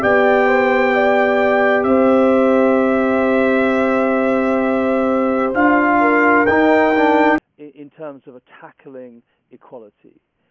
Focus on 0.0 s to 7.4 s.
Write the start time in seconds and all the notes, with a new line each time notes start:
0.00 B3 G4 D5 G5
0.47 C5
0.94 D5
1.83 C4 C5 E5
5.54 D4 F4 F5
6.00 A#4
6.46 D#4 G5
6.95 D4